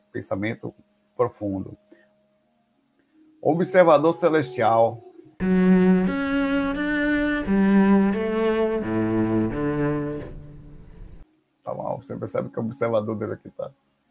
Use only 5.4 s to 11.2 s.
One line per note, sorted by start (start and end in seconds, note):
5.40 6.06 F#3
6.06 6.75 C#4
6.75 7.44 D4
7.46 8.13 G3
8.13 8.82 A3
8.82 9.50 A2
9.50 10.19 D3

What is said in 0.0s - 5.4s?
Pensamento profundo. Observador celestial.